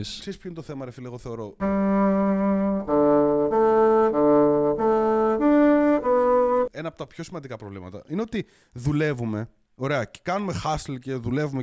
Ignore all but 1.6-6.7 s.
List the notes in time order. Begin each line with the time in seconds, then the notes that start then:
1.60 G3
2.86 D3
3.50 A3
4.11 D3
4.78 A3
5.38 D4
6.02 B3